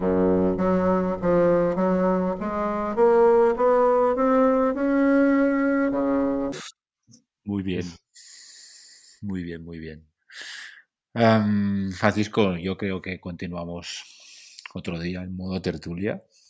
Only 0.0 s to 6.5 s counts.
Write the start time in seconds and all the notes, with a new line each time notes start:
0.00 F#2
0.57 F#3
1.21 F3
1.75 F#3
2.40 G#3
2.95 A#3
3.56 B3
4.15 C4
4.74 C#4
5.91 C#3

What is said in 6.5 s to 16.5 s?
Muy bien. Muy bien, muy bien. Francisco, yo creo que continuamos otro día en modo tertulia